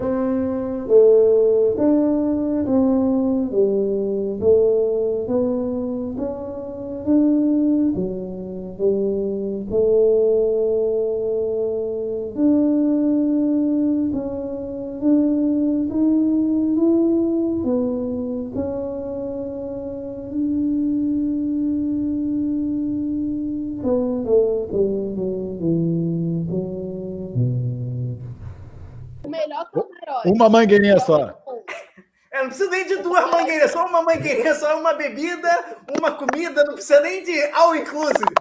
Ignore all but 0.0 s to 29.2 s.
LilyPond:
\new Staff \with { instrumentName = "tuba" } { \time 4/4 \tempo 4 = 68 c'4 a4 d'4 c'4 | g4 a4 b4 cis'4 | d'4 fis4 g4 a4~ | a2 d'2 |
cis'4 d'4 dis'4 e'4 | b4 cis'2 d'4~ | d'2. b8 a8 | g8 fis8 e4 fis4 b,4 | }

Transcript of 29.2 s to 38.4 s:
O melhor camarote. Uma mangueirinha só. É, não precisa nem de duas mangueirinhas, só uma mangueirinha, só uma bebida, uma comida, não precisa nem de all inclusive.